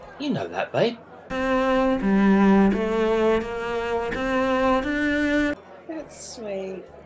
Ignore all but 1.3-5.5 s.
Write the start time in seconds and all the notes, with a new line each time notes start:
1.30 C4
2.01 G3
2.73 A3
3.41 A#3
4.14 C4
4.83 D4